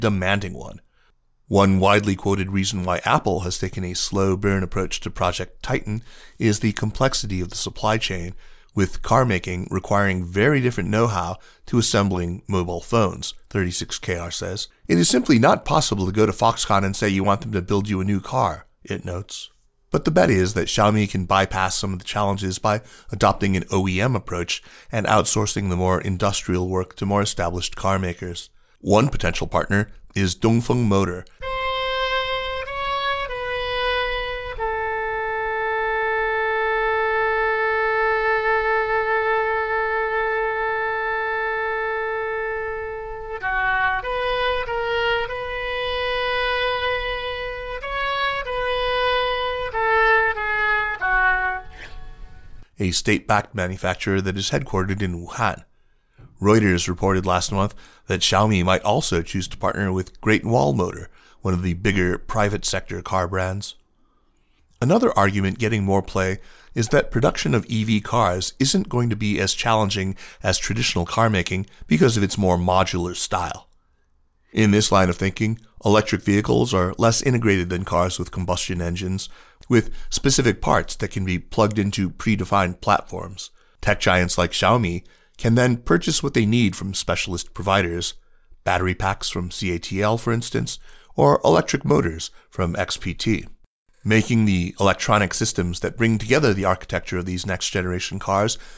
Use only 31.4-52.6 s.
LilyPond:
\new Staff \with { instrumentName = "oboe" } { \time 4/4 \tempo 4 = 95 c''2 cis''4 b'4~ | b'4 a'2.~ | a'1~ | a'1~ |
a'2. fis'4 | b'4 ais'4 b'2~ | b'2 cis''4 b'4~ | b'4 a'4 gis'4 fis'4 | }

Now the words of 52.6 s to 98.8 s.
a state-backed manufacturer that is headquartered in Wuhan. Reuters reported last month that Xiaomi might also choose to partner with Great Wall Motor, one of the bigger private sector car brands. Another argument getting more play is that production of EV cars isn't going to be as challenging as traditional car making because of its more modular style. In this line of thinking, electric vehicles are less integrated than cars with combustion engines, with specific parts that can be plugged into predefined platforms. Tech giants like Xiaomi can then purchase what they need from specialist providers, battery packs from CATL, for instance, or electric motors from XPT. Making the electronic systems that bring together the architecture of these next generation cars